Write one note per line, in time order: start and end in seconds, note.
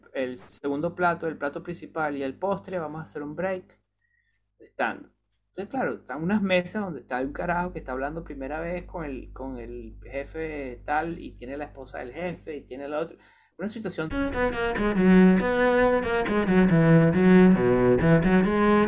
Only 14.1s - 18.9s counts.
14.11 14.32 C#4
14.33 14.53 B3
14.53 14.75 A#3
14.77 14.95 G#3
14.95 15.39 F#3
15.40 16.03 B3
16.03 16.24 A#3
16.28 16.47 G#3
16.47 16.68 F#3
16.69 17.13 E3
17.13 17.54 F#3
17.54 17.98 B2
18.01 18.22 E3
18.24 18.44 F#3
18.44 18.88 G#3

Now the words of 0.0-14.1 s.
el segundo plato, el plato principal y el postre, vamos a hacer un break de stand-up. Entonces, claro, están unas mesas donde está un carajo que está hablando primera vez con el, con el jefe tal y tiene la esposa del jefe y tiene la otra. Una situación